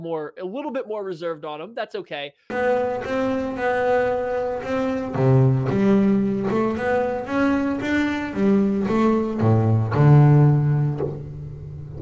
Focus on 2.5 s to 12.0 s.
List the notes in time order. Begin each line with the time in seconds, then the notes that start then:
2.50 B3
3.04 C4
3.56 B3
4.63 C4
5.15 C3
5.69 G3
6.50 A3
6.76 B3
7.26 C#4
7.81 D4
8.33 G3
8.88 A3
9.40 A2
9.94 D3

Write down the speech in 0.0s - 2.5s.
more, a little bit more reserved on him. That's okay,